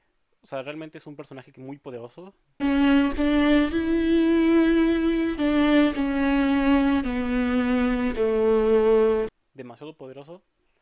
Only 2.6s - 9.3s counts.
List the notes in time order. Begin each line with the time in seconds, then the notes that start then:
2.60 C#4
3.17 D4
3.71 E4
5.38 D4
5.94 C#4
7.03 B3
8.16 A3